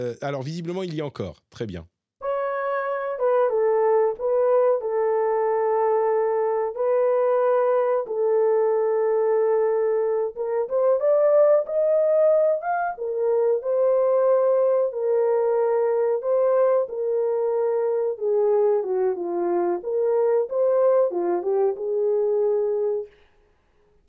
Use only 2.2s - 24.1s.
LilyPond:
\new Staff \with { instrumentName = "horn" } { \time 4/4 \tempo 4 = 92 cis''4. b'8 a'4 b'4 | a'2. b'4~ | b'4 a'2.~ | a'8 ais'8 c''8 d''4 dis''4. |
f''8 ais'4 c''2 ais'8~ | ais'4. c''4 ais'4.~ | ais'8 gis'4 fis'8 f'4 ais'4 | c''4 f'8 g'8 gis'2 | }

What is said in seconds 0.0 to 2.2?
alors visiblement, il y a encore. Très bien.